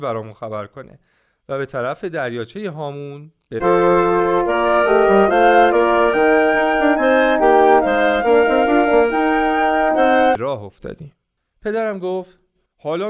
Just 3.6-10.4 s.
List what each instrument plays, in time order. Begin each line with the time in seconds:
3.60 bassoon F3, horn F4, clarinet A4, flute C5
4.45 bassoon A#3, clarinet A#4, flute D5
4.84 bassoon A3, horn G4, flute D#5
5.07 bassoon G3
5.27 bassoon A3, horn F4, clarinet C5, flute F5
5.71 bassoon A#3, clarinet A#4, flute D5
6.13 bassoon D#3, horn D#4, flute G5
6.54 bassoon D#4
6.80 bassoon D4
6.96 bassoon C4, clarinet C5, flute G#5
7.39 bassoon A#3, clarinet G4, flute G5
7.80 bassoon G#3, clarinet C5, flute F5
8.23 bassoon A#3, horn D4, clarinet A#4
8.44 bassoon C4, horn D#4
8.66 bassoon D4, horn F4
8.85 bassoon A#3, horn D4
9.09 horn D#4, bassoon D#4, flute G5
9.94 bassoon C4, clarinet C5, flute F#5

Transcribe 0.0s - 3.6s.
برامون خبر کنه و به طرف دریاچه هامون به